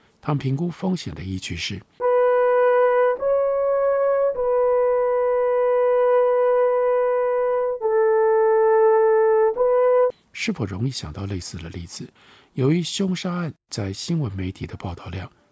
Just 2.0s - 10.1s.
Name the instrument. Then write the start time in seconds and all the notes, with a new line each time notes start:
horn
2.00 B4
3.19 C#5
4.35 B4
7.81 A4
9.56 B4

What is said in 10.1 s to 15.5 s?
是否容易想到类似的例子。由于凶杀案在新闻媒体的报道量